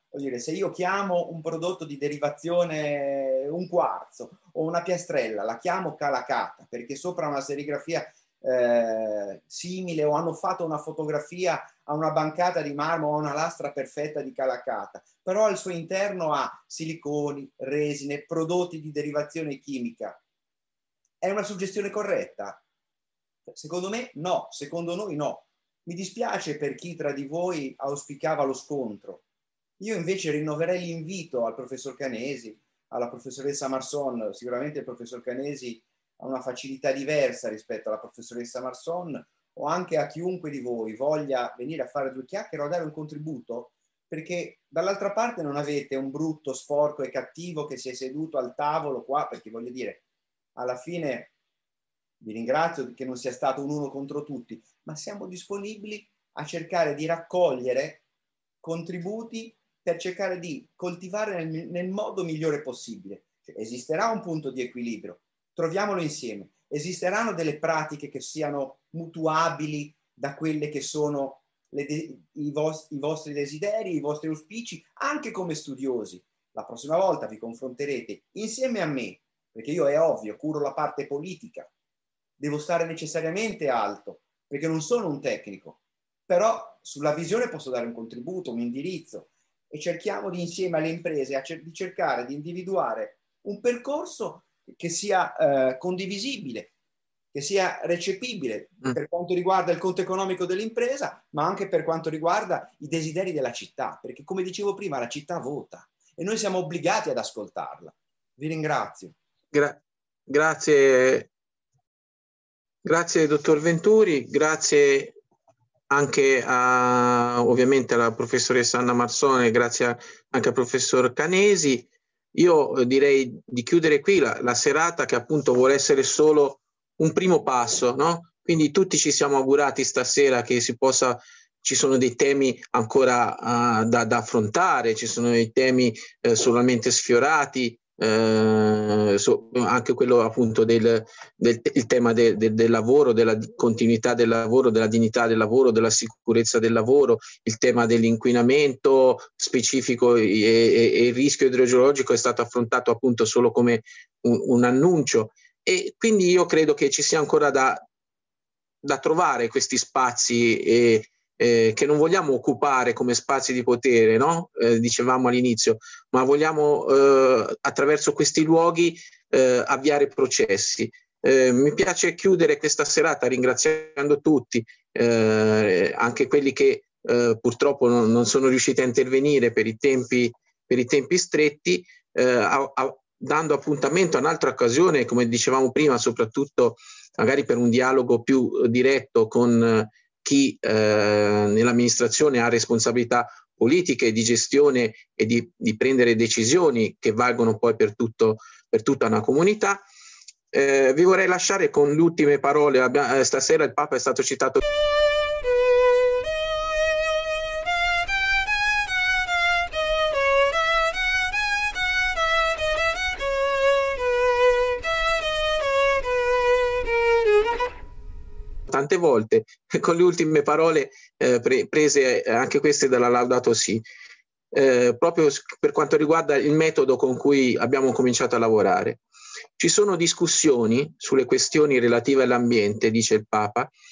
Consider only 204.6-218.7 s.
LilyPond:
\new Staff \with { instrumentName = "violin" } { \time 4/4 \tempo 4 = 147 d''2 b'2 | dis''2.~ dis''8 f''8~ | f''8 g''4 gis''4 fis''4 f''8~ | f''8 dis''4 cis''4 e''4 fis''8~ |
fis''8 gis''4 fis''4 e''4 dis''8 | e''8 fis''8 cis''2 b'4~ | b'4 e''4 dis''4 cis''4 | b'2 ais'4 gis'8 ais'16 b'16 | }